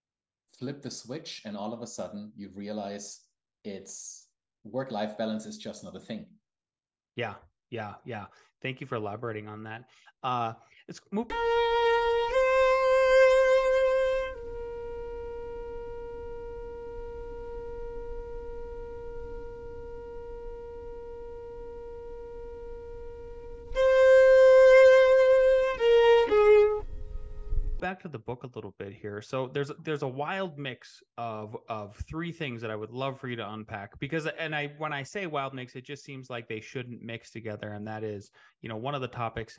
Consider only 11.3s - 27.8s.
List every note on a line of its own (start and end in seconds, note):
11.30 12.31 A#4
12.31 14.33 C5
14.33 23.74 A#4
23.74 25.77 C5
25.77 26.28 A#4
26.29 26.79 G#4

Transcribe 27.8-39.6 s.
back to the book a little bit here. So there's there's a wild mix of of three things that I would love for you to unpack because and I when I say wild mix, it just seems like they shouldn't mix together. And that is, you know, one of the topics